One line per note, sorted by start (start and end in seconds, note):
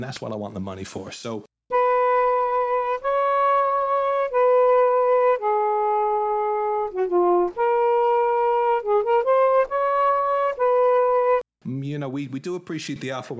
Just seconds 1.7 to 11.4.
1.71 3.00 B4
3.01 4.30 C#5
4.31 5.38 B4
5.38 6.89 G#4
6.90 7.07 F#4
7.07 7.50 F4
7.56 8.82 A#4
8.82 9.03 G#4
9.03 9.23 A#4
9.23 9.66 C5
9.68 10.54 C#5
10.57 11.41 B4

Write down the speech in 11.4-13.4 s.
You know, we, we do appreciate the offer.